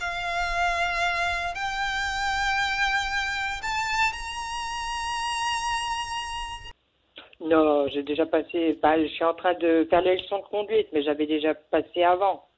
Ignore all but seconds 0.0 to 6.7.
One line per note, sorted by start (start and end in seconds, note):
0.00 1.54 F5
1.54 3.61 G5
3.62 4.12 A5
4.12 6.71 A#5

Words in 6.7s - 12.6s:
Non, j'ai déjà passé. Bah, je suis en train de faire les leçons de conduite, mais j'avais déjà passé avant.